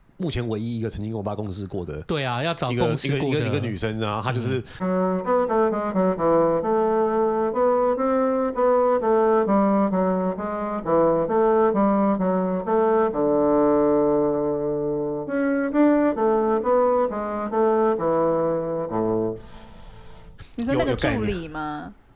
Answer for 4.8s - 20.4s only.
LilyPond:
\new Staff \with { instrumentName = "bassoon" } { \time 4/4 \tempo 4 = 132 fis4 b8 a8 gis8 fis8 e4 | a2 b4 c'4~ | c'16 b4 a4 g4 fis8.~ | fis16 gis4 e4 a4 g8.~ |
g16 fis4 a4 d4.~ d16~ | d2. cis'4 | d'4 a4 b4 gis4 | a4 e2 a,4 | }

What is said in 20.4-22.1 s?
你说那个助理吗？